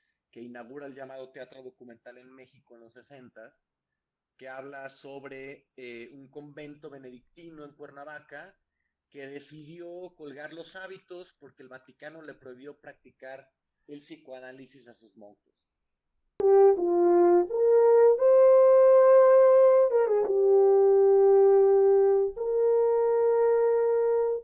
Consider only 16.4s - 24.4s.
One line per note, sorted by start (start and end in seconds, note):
16.40 16.75 G4
16.76 17.46 F4
17.49 18.18 A#4
18.18 19.90 C5
19.90 20.06 A#4
20.06 20.24 G#4
20.25 22.34 G4
22.36 24.43 A#4